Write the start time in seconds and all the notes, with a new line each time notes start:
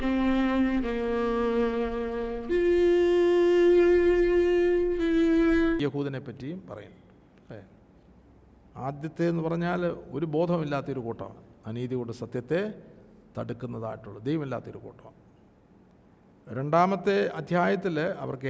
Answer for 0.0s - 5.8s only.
0.00 C4
0.83 A#3
2.49 F4
4.99 E4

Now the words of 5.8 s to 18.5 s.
യഹൂദനെ പറ്റിയും പറയുന്നു. അല്ലേ ആദ്യത്തെ എന്ന് പറഞ്ഞാൽ ഒരു ബോധമില്ലാത്തൊരു കൂട്ടമാണ് അനീതി കൊണ്ട് സത്യത്തെ തടുക്കുന്നതായിട്ടുള്ള ദൈവമില്ലാത്തൊരു കൂട്ടമാണ് രണ്ടാമത്തെ അധ്യായത്തിൽ അവർക്ക്